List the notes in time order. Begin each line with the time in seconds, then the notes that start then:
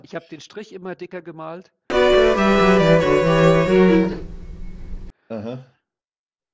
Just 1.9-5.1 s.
1.90 B3 F#4 B4 D5
2.15 A3
2.34 G3 G4 E5
2.60 F#3
2.78 E3 D5
2.99 D3 F#4 C#5
3.22 E3 G4
3.66 F#3 F#4 A#4
3.88 E4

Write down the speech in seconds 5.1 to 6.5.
Aha.